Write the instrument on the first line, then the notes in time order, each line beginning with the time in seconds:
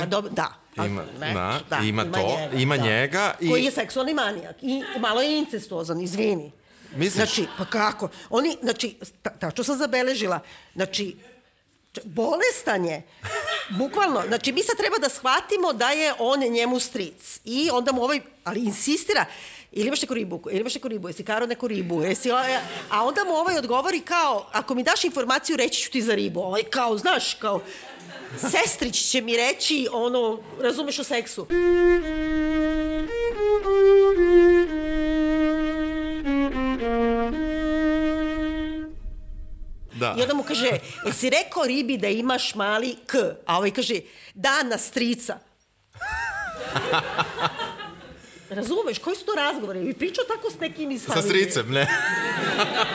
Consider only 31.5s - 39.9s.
viola
31.50 F4
32.01 D#4
33.08 A#4
33.35 G#4
33.63 G4
34.15 F4
34.67 D#4
36.24 C#4
36.52 C4
36.79 A#3
37.32 D#4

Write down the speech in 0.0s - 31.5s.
A dobro, da. A, Ima- ne, da, ima to, ima njega i- Koji je seksualni manijak. I malo je incestuozan, izvini. Misliš? Znači, pa kako? Oni, znači, ta, tačno sam zabeležila, znači, bolestan je. Bukvalno, znači mi sad treba da shvatimo da je on njemu stric. I onda mu ovaj, ali insistira, ili imaš neku ribu, ili imaš neku ribu, jesi karo neku ribu, jesi, a onda mu ovaj odgovori kao, ako mi daš informaciju, reći ću ti za ribu. Ovaj kao, znaš, kao, sestrić će mi reći, ono, razumeš o seksu.